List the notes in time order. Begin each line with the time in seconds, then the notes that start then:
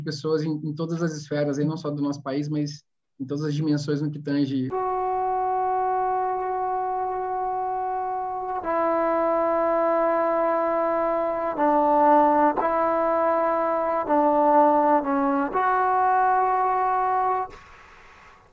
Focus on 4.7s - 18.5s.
4.70 F#4
8.63 E4
11.56 D4
12.60 E4
14.06 D4
15.02 C#4
15.52 F#4